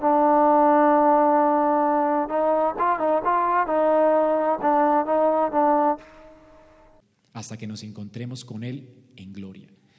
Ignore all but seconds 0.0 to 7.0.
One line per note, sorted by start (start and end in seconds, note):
0.00 2.28 D4
2.28 2.74 D#4
2.78 2.99 F4
2.99 3.22 D#4
3.24 3.67 F4
3.67 4.59 D#4
4.61 5.05 D4
5.05 5.51 D#4
5.51 5.97 D4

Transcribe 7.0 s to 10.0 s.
hasta que nos encontremos con Él en gloria.